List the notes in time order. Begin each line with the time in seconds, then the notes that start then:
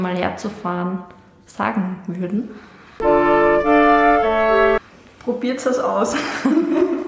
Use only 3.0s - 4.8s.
3.00 D3 F4 A4 D5
3.59 D4 A4 D5 F5
4.21 A3 C#5 E5
4.49 G4